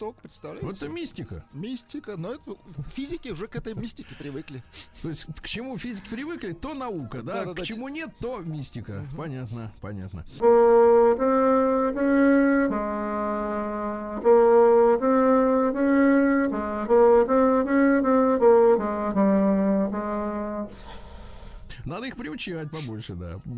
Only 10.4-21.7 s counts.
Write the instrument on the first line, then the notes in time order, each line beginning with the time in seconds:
bassoon
10.40 A#3
11.17 C4
11.94 C#4
12.69 G#3
14.23 A#3
14.99 C4
15.73 C#4
16.51 G#3
16.87 A#3
17.27 C4
17.64 C#4
18.02 C4
18.39 A#3
18.77 G#3
19.13 G3
19.91 G#3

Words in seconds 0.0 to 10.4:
ток, представляете? Вот это мистика. Мистика, но это физики уже к этой мистике привыкли. То есть к чему физики привыкли, то наука, да, к чему нет, то мистика. Понятно, понятно.